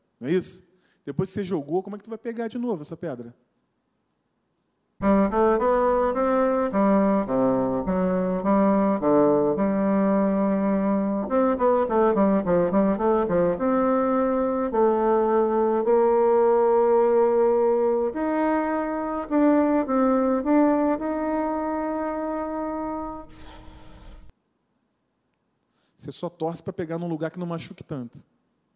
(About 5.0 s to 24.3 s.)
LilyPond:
\new Staff \with { instrumentName = "bassoon" } { \time 4/4 \tempo 4 = 105 g8 a8 b4 c'4 g4 | c4 fis4 g4 d4 | g2. c'8 b8 | a8 g8 f8 g8 a8 f8 c'4~ |
c'4 a2 ais4~ | ais2. dis'4~ | dis'4 d'4 c'4 d'4 | dis'1 | }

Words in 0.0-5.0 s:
não é isso? Depois que você jogou, como é que tu vai pegar de novo essa pedra?